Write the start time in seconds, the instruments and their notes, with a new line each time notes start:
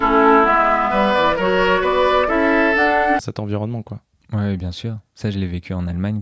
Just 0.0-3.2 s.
0.00 bassoon A3, clarinet C#4, oboe E4, flute A4
0.43 bassoon G#3, clarinet B3, flute E5
0.90 bassoon G3, oboe B4
1.13 bassoon E3, flute D5
1.35 bassoon F#3, clarinet F#4, oboe A#4, flute C#5
1.81 bassoon B3, oboe B4, flute D5
2.27 bassoon C#4, clarinet E4, oboe A4, flute E5
2.75 bassoon D4, clarinet D4, flute F#5
3.08 clarinet C#4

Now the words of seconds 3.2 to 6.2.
cet environnement quoi? Ouais, bien sûr. Ça, je l'ai vécu en Allemagne